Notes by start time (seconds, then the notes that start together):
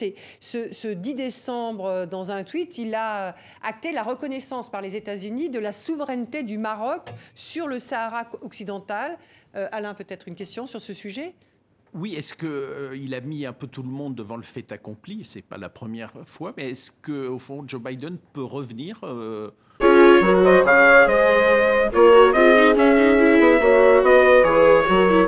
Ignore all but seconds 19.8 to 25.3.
19.80 C#4 F4 G#4 C#5
20.20 F#3 F#4 A#4
20.44 C5 D#5
20.63 C#3 G#4 C#5 F5
21.06 G#3 C5 D#5
21.91 A#3 F4 A#4 C#5
22.12 F#4
22.32 C4 F4 G#4 D#5
22.56 D#4
22.74 C#4 E5
22.97 D#4
23.18 E4
23.39 B3
23.60 A#3 F#4 C#5
24.02 B3 B4 D#5
24.43 E3 G#4 C#5
24.86 F#3 F#4 A#4
25.09 E4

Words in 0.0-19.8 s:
C'est ce, ce, 10 décembre, dans un tweet, il a acté la reconnaissance par les États-Unis de la souveraineté du Maroc sur le Sahara occidental. Alain, peut-être une question sur ce sujet? Oui, est-ce qu'il euh, a mis un peu tout le monde devant le fait accompli? C'est pas la première fois, mais est-ce qu'au fond, Joe Biden peut revenir euh,